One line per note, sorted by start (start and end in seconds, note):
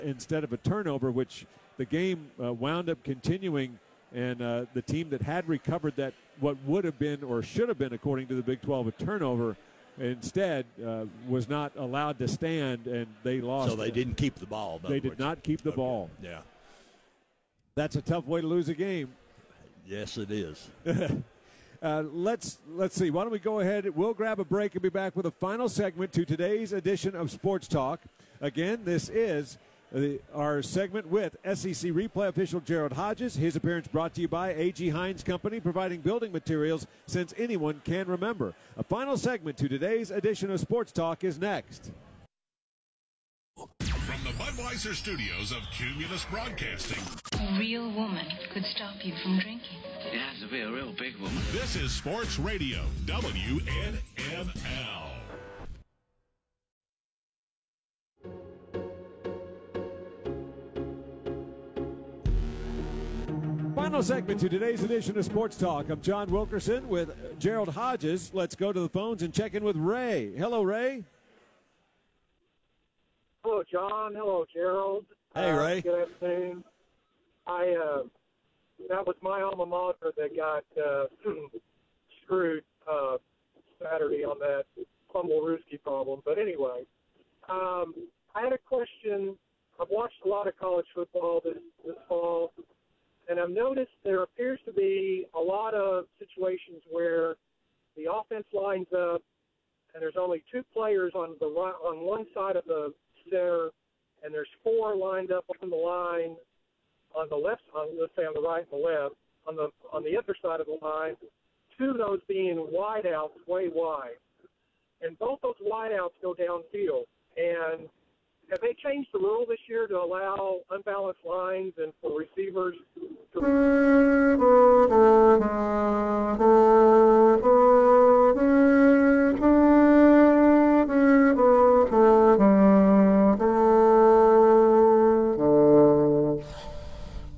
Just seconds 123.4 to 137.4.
123.40 124.38 C#4
124.38 124.88 B3
124.88 125.38 A3
125.38 126.37 G#3
126.37 127.37 A3
127.41 128.34 B3
128.34 129.34 C#4
129.40 130.87 D4
130.87 131.35 C#4
131.35 131.85 B3
131.90 132.37 A3
132.37 133.37 G3
133.37 135.36 A3
135.36 136.36 D3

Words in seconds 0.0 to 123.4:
instead of a turnover, which the game uh, wound up continuing. And uh, the team that had recovered that what would have been or should have been, according to the Big 12, a turnover, instead uh, was not allowed to stand, and they lost. so they didn't keep the ball. They did words. not keep the Okay. ball. Yeah. That's a tough way to lose a game. Yes, it is. Uh, let's let's see. Why don't we go ahead? We'll grab a break and be back with a final segment to today's edition of Sports Talk. Again, this is the, our segment with SEC replay official Gerald Hodges. His appearance brought to you by A.G. Heins Company, providing building materials since anyone can remember. A final segment to today's edition of Sports Talk is next. From the Budweiser studios of Cumulus Broadcasting, A real woman could stop you from drinking. It has to be a real big woman. this is Sports Radio, WNML. Final segment to today's edition of Sports Talk. I'm John Wilkerson with Gerald Hodges. Let's go to the phones and check in with Ray. Hello, Ray. Hello, John. Hello, Gerald. Hey, Uh, Ray. good afternoon. I uh, that was my alma mater that got uh, screwed uh, Saturday on that fumblerooski problem. But anyway, um, I had a question. I've watched a lot of college football this this fall, and I've noticed there appears to be a lot of situations where the offense lines up, and there's only two players on the on one side of the center, and there's four lined up on the line on the left, on, let's say on the right and the left, on the on the other side of the line, two of those being wideouts way wide, and both those wideouts go downfield. And have they changed the rule this year to allow unbalanced lines and for receivers to